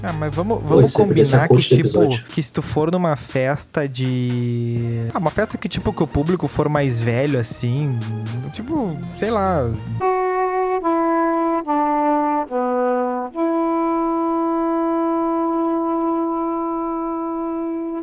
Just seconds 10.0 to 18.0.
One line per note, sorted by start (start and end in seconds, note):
10.00 10.80 F#4
10.80 11.62 E4
11.63 12.45 D4
12.48 13.30 B3
13.31 18.02 E4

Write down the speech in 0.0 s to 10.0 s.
Ah, mas vamos, vamos ser a combinar que, tipo, que se tu for numa festa de. Ah, uma festa que, tipo, que o público for mais velho, assim. Tipo, sei lá.